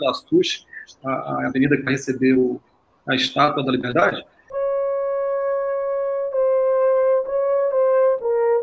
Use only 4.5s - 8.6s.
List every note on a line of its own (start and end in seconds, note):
4.50 6.32 C#5
6.32 7.24 C5
7.25 7.71 C#5
7.71 8.17 C5
8.20 8.62 A#4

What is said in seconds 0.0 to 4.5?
Latouche, a, a avenida que vai receber o, a Estátua da Liberdade,